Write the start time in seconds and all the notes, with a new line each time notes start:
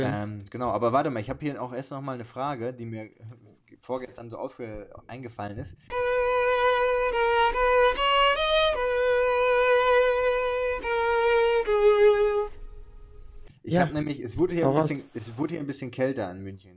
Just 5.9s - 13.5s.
5.90 B4
7.11 A#4
7.53 B4
7.96 C#5
8.35 D#5
8.74 B4
10.82 A#4
11.65 G#4